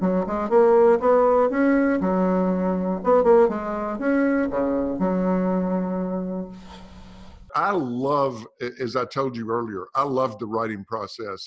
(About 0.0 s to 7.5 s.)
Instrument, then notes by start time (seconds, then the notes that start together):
bassoon
0.00 F#3
0.26 G#3
0.49 A#3
0.99 B3
1.49 C#4
2.00 F#3
3.03 B3
3.23 A#3
3.48 G#3
3.98 C#4
4.50 C#3
4.99 F#3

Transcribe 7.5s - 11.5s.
I love, as I told you earlier, I love the writing process.